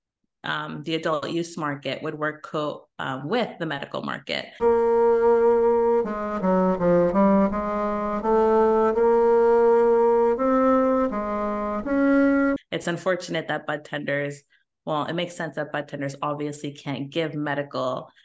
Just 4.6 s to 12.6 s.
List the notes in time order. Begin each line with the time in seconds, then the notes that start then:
4.60 A#3
6.04 G#3
6.41 F#3
6.78 F3
7.13 G3
7.50 G#3
8.21 A3
8.94 A#3
10.36 C4
11.10 G#3
11.84 C#4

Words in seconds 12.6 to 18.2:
It's unfortunate that bud tenders, well, it makes sense that bud tenders obviously can't give medical